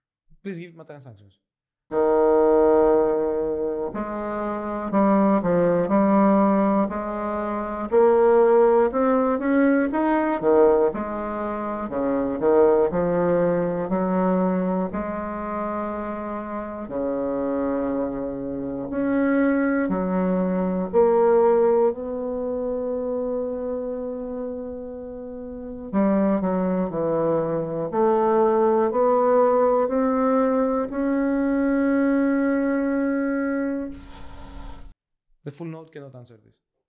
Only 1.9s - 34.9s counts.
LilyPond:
\new Staff \with { instrumentName = "bassoon" } { \time 4/4 \tempo 4 = 60 dis2 gis4 g8 f8 | g4 gis4 ais4 c'8 cis'8 | dis'8 dis8 gis4 cis8 dis8 f4 | fis4 gis2 cis4~ |
cis4 cis'4 fis4 ais4 | b1 | g8 fis8 e4 a4 b4 | c'4 cis'2. | }